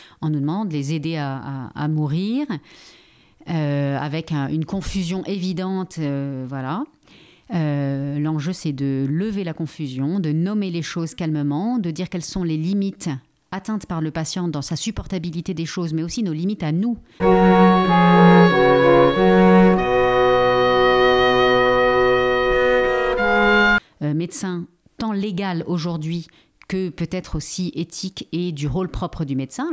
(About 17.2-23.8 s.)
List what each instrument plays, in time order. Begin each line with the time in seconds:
17.20 cello F#3, saxophone F#4, horn A#4, oboe C#5
17.85 cello F3, horn G#4, saxophone G#4
18.15 horn A#4
18.49 cello C#3, saxophone F#4, horn B4
18.79 saxophone F4
19.12 cello F#3, saxophone F#4, horn A#4
19.76 cello B2, horn B4, oboe D#5
22.51 cello B3
22.85 cello A#3
23.16 cello G#3, saxophone G#4, oboe F5